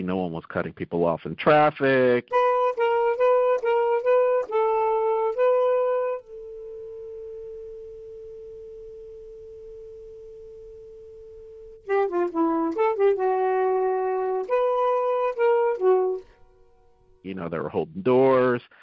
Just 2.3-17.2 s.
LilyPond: \new Staff \with { instrumentName = "saxophone" } { \time 4/4 \tempo 4 = 138 b'4 ais'4 b'4 ais'4 | b'4 a'2 b'4~ | b'4 a'2.~ | a'1~ |
a'1~ | a'2 g'8 f'8 e'4 | a'8 g'8 fis'2. | b'2 ais'4 fis'4 | }